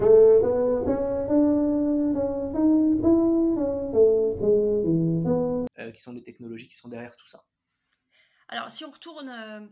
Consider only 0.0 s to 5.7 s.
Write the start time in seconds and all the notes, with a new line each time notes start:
0.00 A3
0.42 B3
0.86 C#4
1.28 D4
2.14 C#4
2.54 D#4
3.02 E4
3.56 C#4
3.93 A3
4.41 G#3
4.83 E3
5.24 B3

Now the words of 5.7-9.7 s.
qui sont des technologies qui sont derrière tout ça. Alors, si on retourne